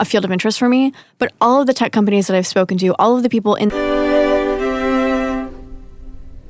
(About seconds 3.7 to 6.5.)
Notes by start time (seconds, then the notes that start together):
3.70 B3 D4 G4 D5
4.57 C4 E5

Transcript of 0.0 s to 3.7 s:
a field of interest for me. But all of the tech companies that I've spoken to, all of the people in